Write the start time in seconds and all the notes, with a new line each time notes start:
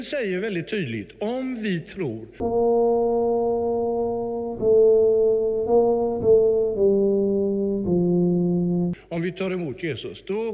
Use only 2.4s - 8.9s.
2.40 A#3
4.60 A3
5.66 A#3
6.21 A3
6.75 G3
7.85 F3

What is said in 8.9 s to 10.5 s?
om vi tar emot Jesus, då